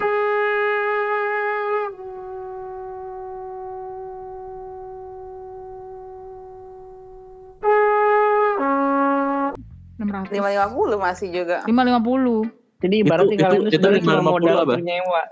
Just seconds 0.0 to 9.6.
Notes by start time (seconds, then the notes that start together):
0.00 G#4
1.90 F#4
7.62 G#4
8.58 C#4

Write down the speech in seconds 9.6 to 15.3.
600 550 masih juga. 550 Jadi ibaratnya Itu- kalian itu- itu sebenarnya cuma 550 modal nyewa.